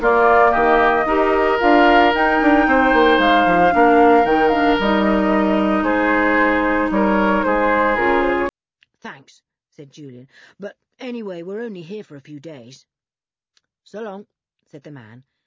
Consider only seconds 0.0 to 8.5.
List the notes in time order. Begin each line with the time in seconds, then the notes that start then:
0.00 A#3 F4 D5
0.51 D#3 G4 D#5
1.05 D#4 G4 A#4
1.59 D4 F4 F5
2.12 D#4 G5
2.41 D4
2.66 C4 C5
2.93 A#3
3.18 G#3 F5
3.45 F3
3.70 A#3 D4 A#4
4.24 D#3 D#4 G5
4.48 D4 F5
4.79 G3 D#4 D#5
5.82 G#3 G#4 C5
6.90 G3 A#4 C#5
7.43 G#3 G#4 C5
7.95 C#3 F4 A#4
8.21 C5
8.39 C#5